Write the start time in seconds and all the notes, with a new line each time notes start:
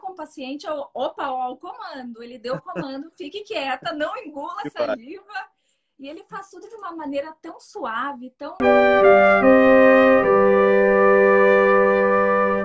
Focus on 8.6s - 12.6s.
8.60 B3 G4 D5 G5
9.00 G3 F5
9.41 C4 C5 D#5
10.22 G3 B4 D5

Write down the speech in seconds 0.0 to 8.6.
como paciente, eu, opa, ó, o comando. Ele deu o comando, fique quieta, não engula a saliva. E ele faz tudo de uma maneira tão suave, tão